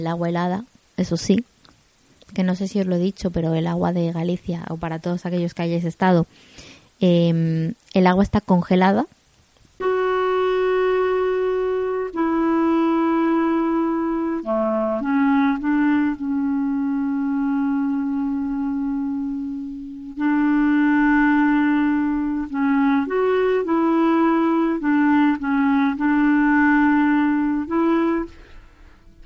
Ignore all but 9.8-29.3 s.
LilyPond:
\new Staff \with { instrumentName = "clarinet" } { \time 4/4 \tempo 4 = 104 fis'1 | e'1 | a4 cis'4 d'4 cis'4~ | cis'1~ |
cis'2 d'2~ | d'2 cis'4 fis'4 | e'2 d'4 cis'4 | d'2. e'4 | }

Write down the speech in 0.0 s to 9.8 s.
agua helada, eso sí, que no sé si os lo he dicho, pero el agua de Galicia, o para todos aquellos que hayáis estado, eh, el agua está congelada